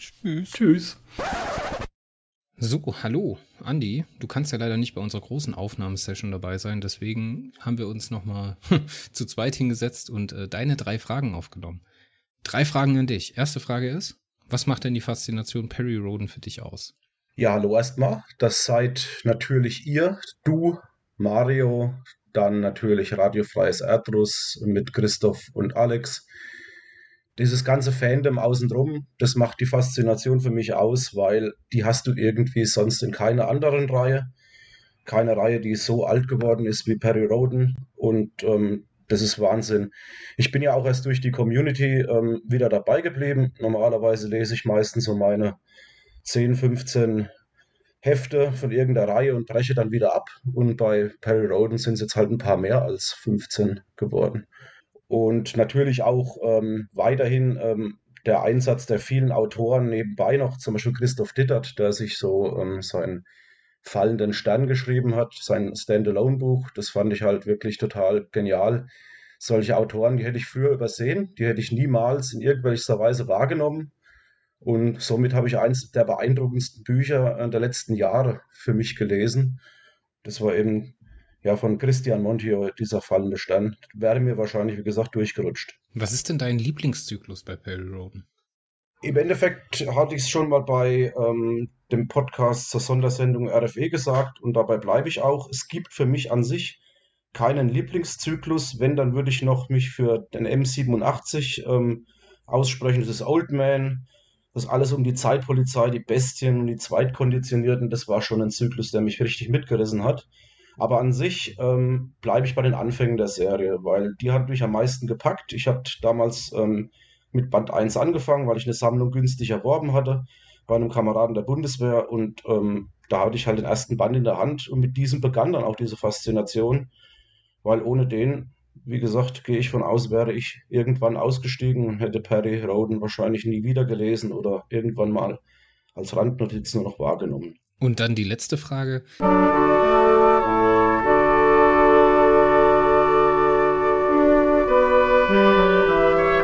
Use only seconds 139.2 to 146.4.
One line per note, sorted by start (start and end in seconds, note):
139.20 139.50 F#3
139.20 139.52 D4
139.20 144.65 A4
139.20 140.40 D5
139.50 139.80 D3
139.50 140.43 F#4
139.81 140.41 A3
140.40 141.03 A2
140.40 141.02 E4
140.40 141.01 C#5
141.02 144.06 D3
141.02 145.26 F#4
141.02 145.87 D5
144.07 144.67 D4
144.66 145.27 B3
144.66 146.16 B4
145.27 145.55 G3
145.27 146.43 G4
145.55 145.85 F#3
145.85 146.43 E3
145.85 146.43 E5
146.16 146.43 C#5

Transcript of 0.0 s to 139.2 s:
Tschüss. Tschüss. So, hallo, Andi. Du kannst ja leider nicht bei unserer großen Aufnahmesession dabei sein, deswegen haben wir uns nochmal zu zweit hingesetzt und äh, deine drei Fragen aufgenommen. Drei Fragen an dich. Erste Frage ist, was macht denn die Faszination Perry Roden für dich aus? Ja, hallo erstmal. Das seid natürlich ihr, du, Mario, dann natürlich Radiofreies Erdruss mit Christoph und Alex dieses ganze Fandom außenrum, das macht die Faszination für mich aus, weil die hast du irgendwie sonst in keiner anderen Reihe. keine Reihe, die so alt geworden ist wie Perry Roden. Und ähm, das ist Wahnsinn. Ich bin ja auch erst durch die Community ähm, wieder dabei geblieben. Normalerweise lese ich meistens so meine 10, 15 Hefte von irgendeiner Reihe und breche dann wieder ab. Und bei Perry Roden sind es jetzt halt ein paar mehr als 15 geworden. Und natürlich auch ähm, weiterhin ähm, der Einsatz der vielen Autoren nebenbei noch, zum Beispiel Christoph Dittert, der sich so ähm, seinen fallenden Stern geschrieben hat, sein Standalone-Buch. Das fand ich halt wirklich total genial. Solche Autoren, die hätte ich früher übersehen, die hätte ich niemals in irgendwelcher Weise wahrgenommen. Und somit habe ich eins der beeindruckendsten Bücher der letzten Jahre für mich gelesen. Das war eben ja von Christian Montio, dieser fallende Stern. Wäre mir wahrscheinlich, wie gesagt, durchgerutscht. Was ist denn dein Lieblingszyklus bei Perry Roden? Im Endeffekt hatte ich es schon mal bei ähm, dem Podcast zur Sondersendung RFE gesagt und dabei bleibe ich auch. Es gibt für mich an sich keinen Lieblingszyklus. Wenn, dann würde ich noch mich für den M87 ähm, aussprechen. Das ist Old Man. Das alles um die Zeitpolizei, die Bestien und die Zweitkonditionierten. Das war schon ein Zyklus, der mich richtig mitgerissen hat. Aber an sich ähm, bleibe ich bei den Anfängen der Serie, weil die hat mich am meisten gepackt. Ich habe damals ähm, mit Band 1 angefangen, weil ich eine Sammlung günstig erworben hatte bei einem Kameraden der Bundeswehr und ähm, da hatte ich halt den ersten Band in der Hand und mit diesem begann dann auch diese Faszination, weil ohne den, wie gesagt, gehe ich von aus, wäre ich irgendwann ausgestiegen und hätte Perry Roden wahrscheinlich nie wieder gelesen oder irgendwann mal als Randnotiz nur noch wahrgenommen. Und dann die letzte Frage,